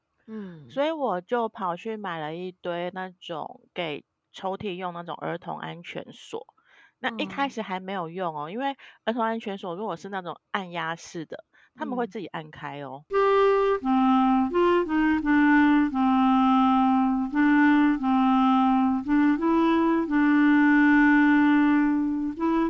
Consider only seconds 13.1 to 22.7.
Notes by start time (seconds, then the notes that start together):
13.10 G4
13.81 C4
14.50 F4
14.85 D#4
15.22 D4
15.90 C4
17.31 D4
17.99 C4
19.04 D4
19.38 E4
20.07 D4
22.36 E4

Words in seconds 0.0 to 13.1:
嗯，所以我就跑去买了一堆那种给抽屉用那种儿童安全锁。那一开始还没有用哦，因为儿童安全锁如果是那种按压式的，他们会自己按开哦。